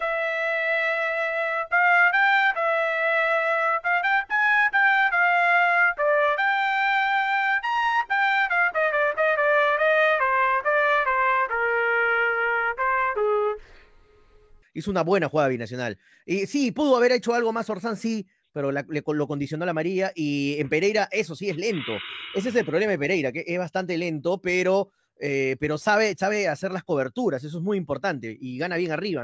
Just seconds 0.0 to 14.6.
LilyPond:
\new Staff \with { instrumentName = "trumpet" } { \time 4/4 \tempo 4 = 141 e''1 | f''4 g''4 e''2~ | e''4 f''8 g''8 gis''4 g''4 | f''2 d''4 g''4~ |
g''2 ais''4 g''4 | f''8 dis''8 d''8 dis''8 d''4 dis''4 | c''4 d''4 c''4 ais'4~ | ais'2 c''4 gis'4 | }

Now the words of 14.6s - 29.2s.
Hizo una buena jugada Binacional. Y sí, pudo haber hecho algo más Orzán, sí, pero lo condicionó la María y en Pereira eso sí es lento. Ese es el problema de Pereira, que es bastante lento, pero, eh, pero sabe, sabe hacer las coberturas, eso es muy importante y gana bien arriba,